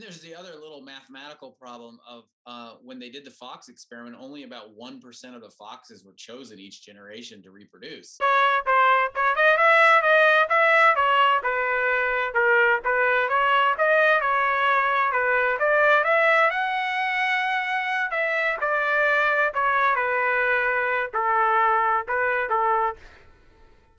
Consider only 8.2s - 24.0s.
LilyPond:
\new Staff \with { instrumentName = "trumpet" } { \time 4/4 \tempo 4 = 130 cis''4 c''4 cis''8 dis''8 e''4 | dis''4 e''4 cis''4 b'4~ | b'4 ais'4 b'4 cis''4 | dis''4 cis''2 b'4 |
d''4 e''4 fis''2~ | fis''4. e''4 d''4.~ | d''8 cis''4 b'2~ b'8 | a'2 b'4 a'4 | }